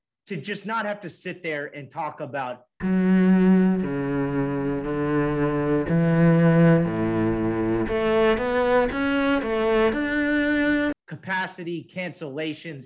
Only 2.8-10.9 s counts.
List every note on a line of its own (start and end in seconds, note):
2.82 3.83 F#3
3.83 4.84 C#3
4.84 5.86 D3
5.88 6.85 E3
6.85 7.87 A2
7.88 8.37 A3
8.37 8.88 B3
8.92 9.41 C#4
9.41 9.92 A3
9.92 10.93 D4